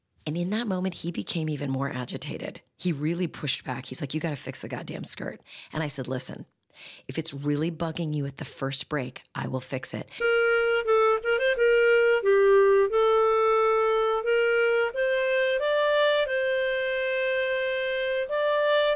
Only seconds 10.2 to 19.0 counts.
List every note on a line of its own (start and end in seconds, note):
10.20 10.85 A#4
10.85 11.19 A4
11.23 11.38 A#4
11.38 11.55 C5
11.56 12.22 A#4
12.22 12.89 G4
12.89 14.23 A4
14.23 14.90 A#4
14.94 15.59 C5
15.59 16.26 D5
16.26 18.28 C5
18.28 18.95 D5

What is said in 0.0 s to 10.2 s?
And in that moment, he became even more agitated. He really pushed back. He's like, You got to fix the goddamn skirt. And I said, Listen, if it's really bugging you at the first break, I will fix it.